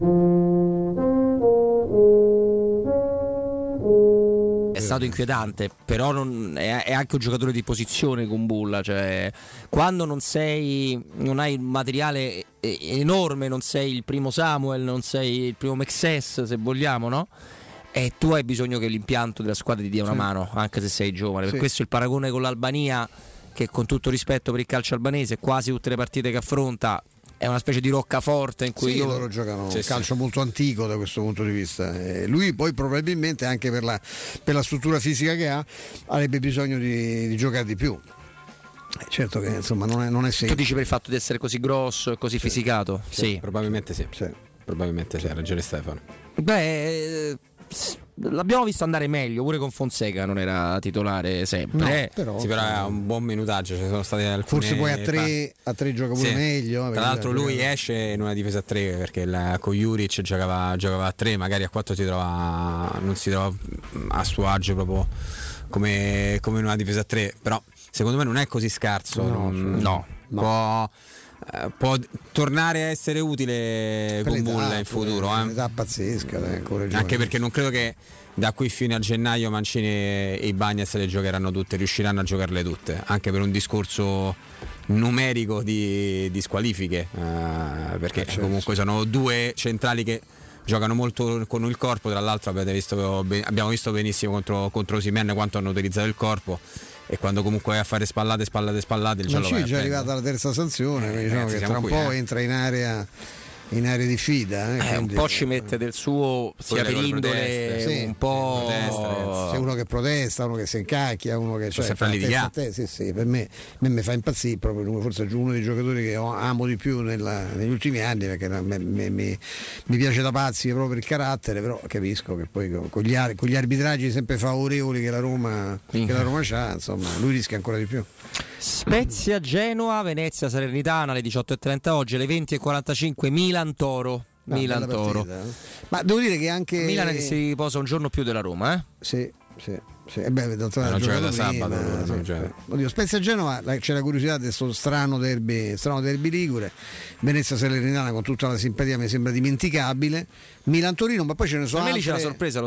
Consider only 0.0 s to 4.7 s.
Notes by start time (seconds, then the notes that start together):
0.00 F3
0.96 C4
1.40 A#3
1.90 G#3
2.84 C#4
3.82 G#3